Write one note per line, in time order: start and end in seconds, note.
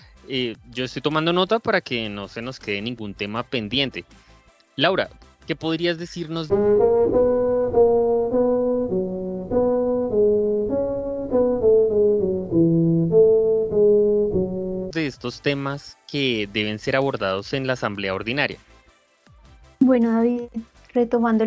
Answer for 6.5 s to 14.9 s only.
6.50 6.79 G#3
6.79 7.09 A#3
7.12 7.72 B3
7.73 8.31 A#3
8.31 8.89 B3
8.89 9.49 F#3
9.50 10.10 B3
10.10 10.69 G#3
10.69 11.29 C#4
11.31 11.61 B3
11.61 11.89 A3
11.89 12.19 G#3
12.19 12.49 F#3
12.51 13.10 E3
13.10 13.70 A3
13.70 14.30 G#3
14.32 14.91 F#3